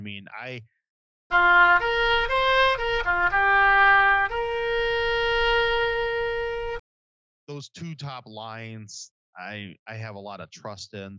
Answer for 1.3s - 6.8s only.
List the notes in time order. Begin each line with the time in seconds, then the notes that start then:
1.30 F4
1.80 A#4
2.28 C5
2.77 A#4
3.05 F4
3.31 G4
4.29 A#4